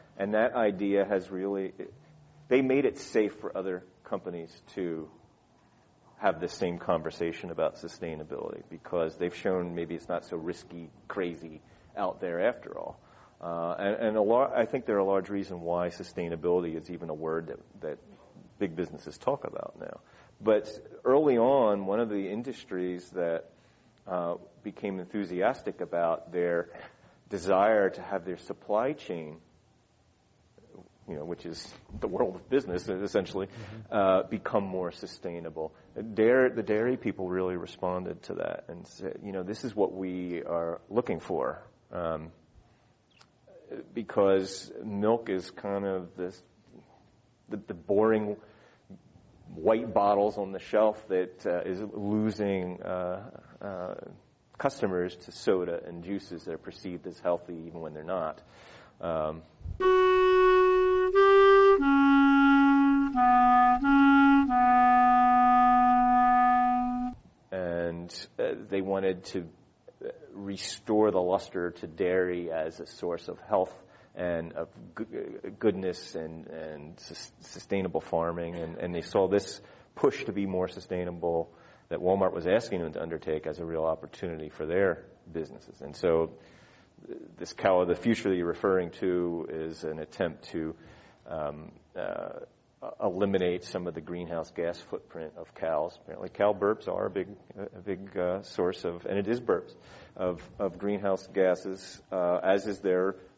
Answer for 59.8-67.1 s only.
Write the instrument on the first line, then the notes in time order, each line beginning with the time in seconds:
clarinet
59.80 F#4
61.12 G4
61.78 C#4
63.13 B3
63.79 C#4
64.46 B3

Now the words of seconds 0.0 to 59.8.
And that idea has really, they made it safe for other companies to have the same conversation about sustainability because they've shown maybe it's not so risky, crazy out there after all. Uh, and, and a lar- I think they're a large reason why sustainability is even a word that, that big businesses talk about now. But early on, one of the industries that uh, became enthusiastic about their desire to have their supply chain, you know, which is the world of business essentially, mm-hmm. uh, become more sustainable. Dairy, the dairy people really responded to that and said, you know, this is what we are looking for. Um, because milk is kind of this, the, the boring white bottles on the shelf that uh, is losing uh, uh, customers to soda and juices that are perceived as healthy even when they're not. Um,